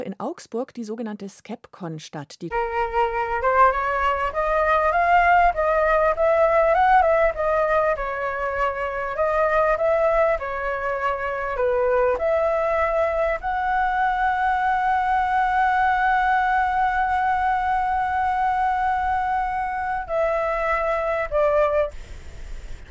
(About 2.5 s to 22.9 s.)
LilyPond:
\new Staff \with { instrumentName = "flute" } { \time 4/4 \tempo 4 = 99 ais'4. c''8 cis''4 dis''4 | f''4 dis''4 e''4 fis''8 e''8 | dis''4 cis''2 dis''4 | e''4 cis''2 b'4 |
e''2 fis''2~ | fis''1~ | fis''1~ | fis''4 e''2 d''4 | }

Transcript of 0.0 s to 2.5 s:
in Augsburg die sogenannte SCEPCON statt, die